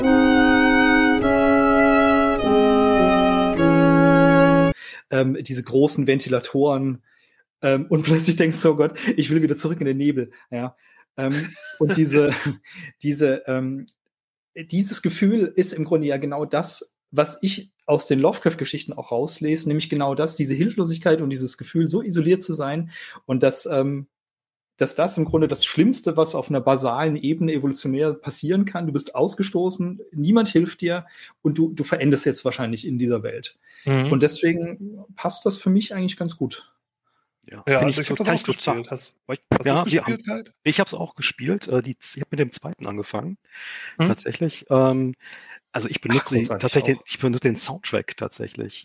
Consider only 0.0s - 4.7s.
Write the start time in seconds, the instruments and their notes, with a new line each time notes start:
0.00 tuba C4, clarinet D#4, flute G#4, violin F#5
1.19 clarinet C#4, tuba C#4, violin E5
2.37 tuba G#3, clarinet C4, violin D#5
2.96 tuba F#3
3.55 tuba E3, clarinet C#4, violin C#5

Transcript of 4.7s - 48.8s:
ähm, diese großen Ventilatoren. Ähm, und plötzlich denkst du, oh Gott, ich will wieder zurück in den Nebel. Ja. Ähm, und diese, diese, ähm, dieses Gefühl ist im Grunde ja genau das, was ich aus den Lovecraft-Geschichten auch rauslese, nämlich genau das, diese Hilflosigkeit und dieses Gefühl, so isoliert zu sein und dass, ähm, dass das im Grunde das Schlimmste, was auf einer basalen Ebene evolutionär passieren kann. Du bist ausgestoßen, niemand hilft dir und du, du verendest jetzt wahrscheinlich in dieser Welt. Mhm. Und deswegen passt das für mich eigentlich ganz gut. Ja, ja also ich, habe das auch gespielt. Hast, hast ja, gespielt, haben, Ich habe es auch gespielt. Äh, die, ich habe mit dem zweiten angefangen. Hm? Tatsächlich. Ähm, also ich benutze Ach, tatsächlich, auch. ich benutze den Soundtrack tatsächlich.